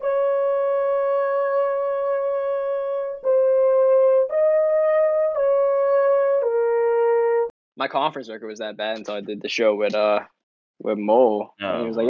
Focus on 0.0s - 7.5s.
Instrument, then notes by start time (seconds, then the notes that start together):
horn
0.00 C#5
3.23 C5
4.30 D#5
5.35 C#5
6.42 A#4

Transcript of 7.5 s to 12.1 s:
my conference record was that bad until I did the show with uh with Mo. and he was like, Oh.